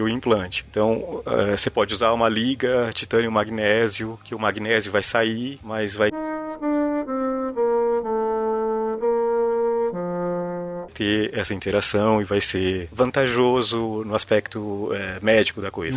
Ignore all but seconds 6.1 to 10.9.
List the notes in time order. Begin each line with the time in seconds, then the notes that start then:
6.10 D#4
6.60 D4
7.06 C4
7.55 A#3
8.02 A3
8.99 A#3
9.91 F3